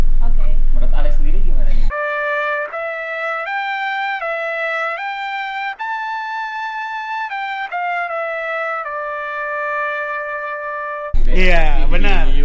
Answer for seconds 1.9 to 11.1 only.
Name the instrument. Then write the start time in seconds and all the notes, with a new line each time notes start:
trumpet
1.90 D5
2.71 E5
3.46 G5
4.20 E5
4.97 G5
5.78 A5
7.30 G5
7.70 F5
8.09 E5
8.84 D5